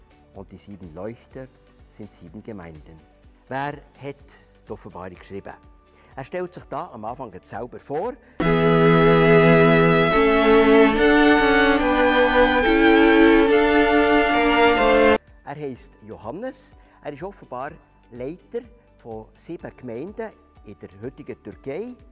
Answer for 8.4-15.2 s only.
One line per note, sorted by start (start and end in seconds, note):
8.40 10.10 E3
8.40 10.12 B3
8.40 10.11 G#4
8.40 10.94 E5
10.11 10.97 A3
10.11 10.92 C#4
10.11 11.80 A4
10.92 12.61 D4
10.92 11.39 D4
10.92 11.79 F#5
11.39 11.80 C#4
11.79 12.65 B3
11.79 12.61 B4
11.79 13.48 G5
12.61 13.50 C#4
12.61 13.47 E4
12.61 14.30 A4
13.47 15.16 D4
13.47 14.34 D4
13.47 15.16 F5
14.33 14.76 A#3
14.33 14.75 A#4
14.75 15.16 A3
14.75 15.16 C5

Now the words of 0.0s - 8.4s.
und die sieben Leuchter sind sieben Gemeinden. Wer hat die Offenbarung geschrieben? Er stellt sich da am Anfang selber vor.